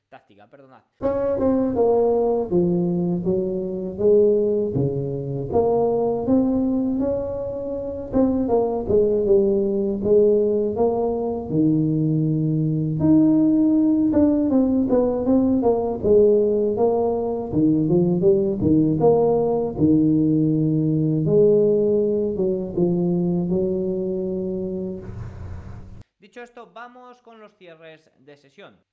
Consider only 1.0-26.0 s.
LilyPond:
\new Staff \with { instrumentName = "tuba" } { \time 4/4 \tempo 4 = 80 cis'8 c'8 ais4 f4 fis4 | gis4 cis4 ais4 c'4 | cis'4. c'8 ais8 gis8 g4 | gis4 ais4 dis2 |
dis'4. d'8 c'8 b8 c'8 ais8 | gis4 ais4 dis8 f8 g8 dis8 | ais4 dis2 gis4~ | gis8 fis8 f4 fis2 | }